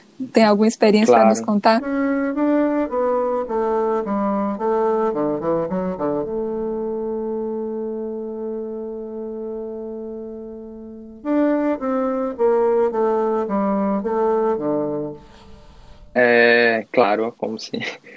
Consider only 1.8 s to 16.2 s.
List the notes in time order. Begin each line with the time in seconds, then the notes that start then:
1.80 C#4
2.34 D4
2.89 B3
3.48 A3
4.04 G3
4.58 A3
5.13 D3
5.40 E3
5.69 F#3
5.97 D3
6.24 A3
11.23 D4
11.79 C4
12.38 A#3
12.91 A3
13.47 G3
14.02 A3
14.57 D3